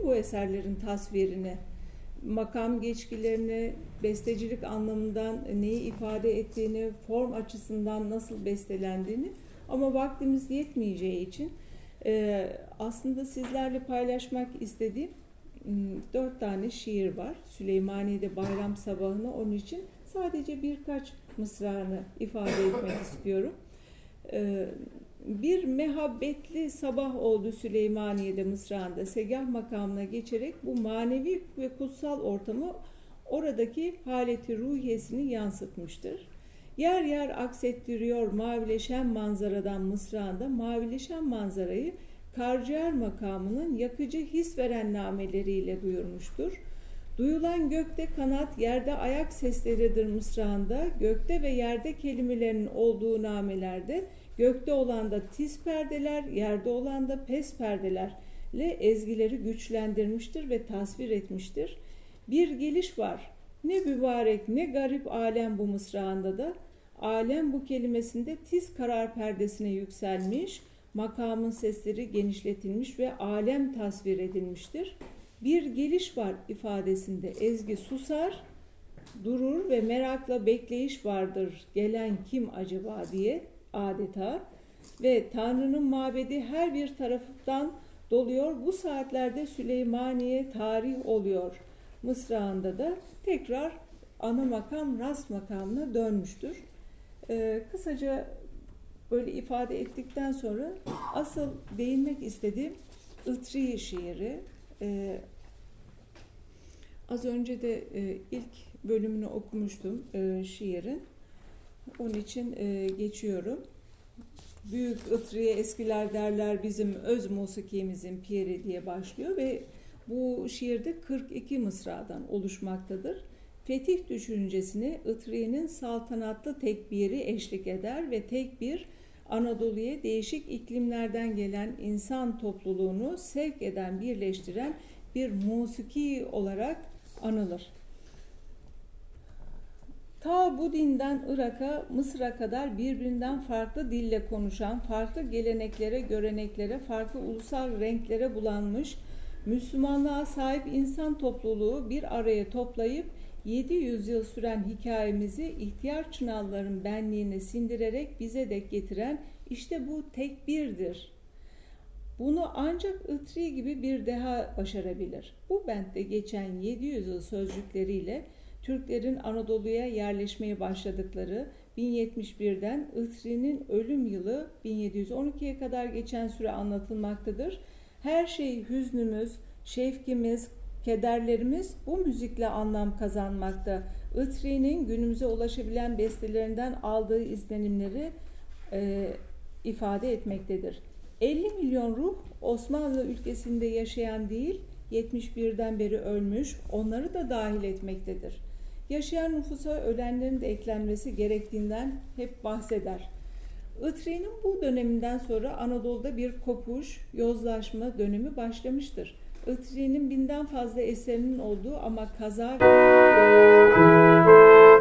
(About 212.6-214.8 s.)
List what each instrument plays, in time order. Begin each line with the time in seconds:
212.60 tuba B3, trombone D#4, horn F#4, trumpet B4
213.14 tuba G#3, horn G#4
213.71 tuba E3, trombone E4
214.24 tuba A3, horn A4, trumpet C5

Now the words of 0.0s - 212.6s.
bu eserlerin tasvirini, makam geçkilerini, bestecilik anlamından neyi ifade ettiğini, form açısından nasıl bestelendiğini ama vaktimiz yetmeyeceği için e, aslında sizlerle paylaşmak istediğim dört tane şiir var. Süleymaniye'de bayram sabahını onun için sadece birkaç mısrağını ifade etmek istiyorum. Bir mehabbetli sabah oldu Süleymaniye'de mısrağında segah makamına geçerek bu manevi ve kutsal ortamı oradaki haleti ruhiyesini yansıtmıştır. Yer yer aksettiriyor mavileşen manzaradan mısrağında mavileşen manzarayı Karciğer makamının yakıcı his veren nameleriyle duyurmuştur. Duyulan gökte kanat, yerde ayak sesleridir mısrağında, gökte ve yerde kelimelerinin olduğu namelerde, gökte olan da tiz perdeler, yerde olan da pes perdelerle ezgileri güçlendirmiştir ve tasvir etmiştir. Bir geliş var. Ne mübarek ne garip alem bu mısrağında da. Alem bu kelimesinde tiz karar perdesine yükselmiş, makamın sesleri genişletilmiş ve alem tasvir edilmiştir bir geliş var ifadesinde Ezgi susar, durur ve merakla bekleyiş vardır. Gelen kim acaba diye adeta ve Tanrı'nın mabedi her bir tarafından doluyor. Bu saatlerde Süleymaniye tarih oluyor. Mısrağında da tekrar ana makam rast makamına dönmüştür. Ee, kısaca böyle ifade ettikten sonra asıl değinmek istediğim Itri şiiri. Ee, az önce de e, ilk bölümünü okumuştum e, şiirin. Onun için e, geçiyorum. Büyük Itriye eskiler derler bizim öz musikimizin piyeri diye başlıyor ve bu şiirde 42 mısradan oluşmaktadır. Fetih düşüncesini Itriye'nin saltanatlı tekbiri eşlik eder ve tekbir Anadolu'ya değişik iklimlerden gelen insan topluluğunu sevk eden, birleştiren bir musiki olarak anılır. Ta bu dinden Irak'a, Mısır'a kadar birbirinden farklı dille konuşan, farklı geleneklere, göreneklere, farklı ulusal renklere bulanmış, Müslümanlığa sahip insan topluluğu bir araya toplayıp 700 yıl süren hikayemizi ihtiyar çınarların benliğine sindirerek bize dek getiren işte bu tekbirdir. Bunu ancak Itri gibi bir deha başarabilir. Bu bentte geçen 700 yıl sözcükleriyle Türklerin Anadolu'ya yerleşmeye başladıkları 1071'den Itri'nin ölüm yılı 1712'ye kadar geçen süre anlatılmaktadır. Her şey hüznümüz, şevkimiz, Kederlerimiz bu müzikle anlam kazanmakta. Itri'nin günümüze ulaşabilen bestelerinden aldığı izlenimleri e, ifade etmektedir. 50 milyon ruh Osmanlı ülkesinde yaşayan değil, 71'den beri ölmüş, onları da dahil etmektedir. Yaşayan nüfusa ölenlerin de eklenmesi gerektiğinden hep bahseder. Itri'nin bu döneminden sonra Anadolu'da bir kopuş, yozlaşma dönemi başlamıştır. Itri'nin binden fazla eserinin olduğu ama kaza